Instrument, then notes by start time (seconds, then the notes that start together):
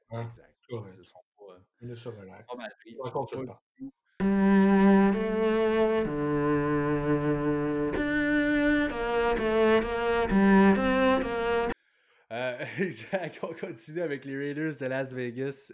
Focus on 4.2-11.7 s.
cello
4.20 G3
5.13 A3
6.05 D3
7.96 D4
8.90 A#3
9.38 A3
9.82 A#3
10.31 G3
10.75 C4
11.21 A#3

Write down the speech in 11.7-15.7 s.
Euh, exact. On continue avec les Raiders de Las Vegas.